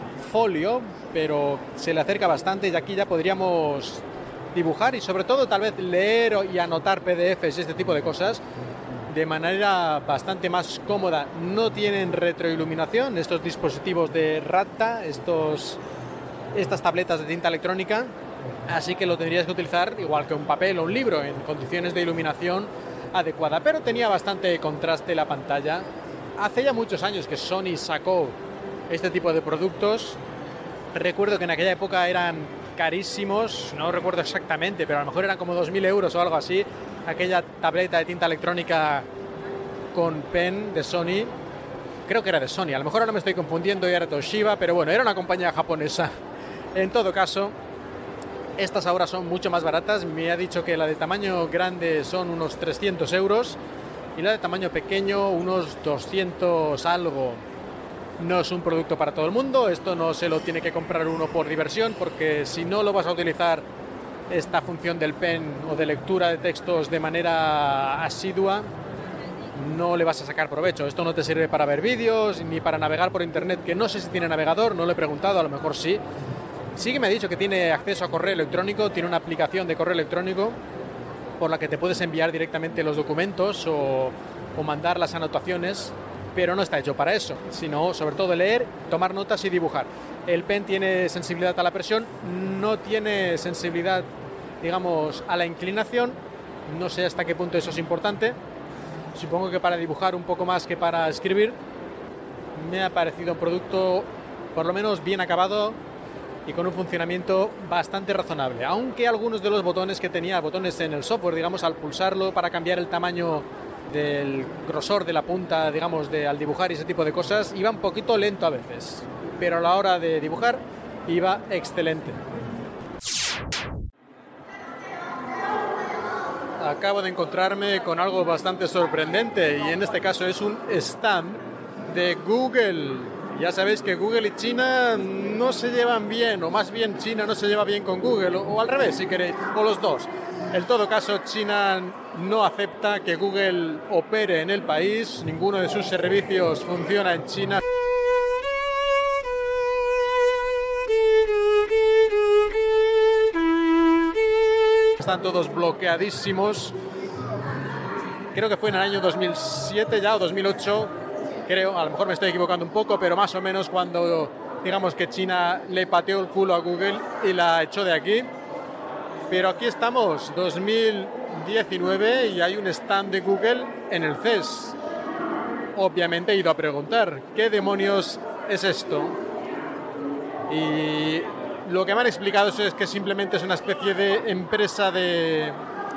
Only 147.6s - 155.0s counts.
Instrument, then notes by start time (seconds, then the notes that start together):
violin
147.60 B4
148.42 C#5
149.23 B4
150.87 A4
151.27 G#4
151.69 A4
152.09 G#4
152.52 A4
153.33 E4
154.14 A4